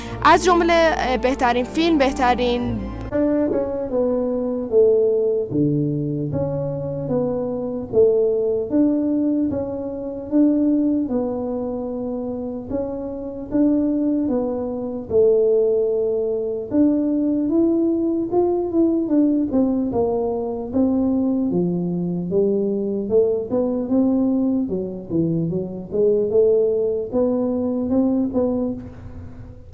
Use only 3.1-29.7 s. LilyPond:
\new Staff \with { instrumentName = "tuba" } { \time 4/4 \tempo 4 = 75 d'8 cis'8 b4 a4 d4 | cis'4 b4 a4 d'4 | cis'4 d'4 b2 | cis'4 d'4 b4 a4~ |
a4 d'4 e'4 f'8 e'8 | d'8 c'8 ais4 c'4 f4 | g4 a8 b8 c'4 fis8 e8 | fis8 gis8 a4 b4 c'8 b8 | }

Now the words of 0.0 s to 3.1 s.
از جمله بهترین فیلم بهترین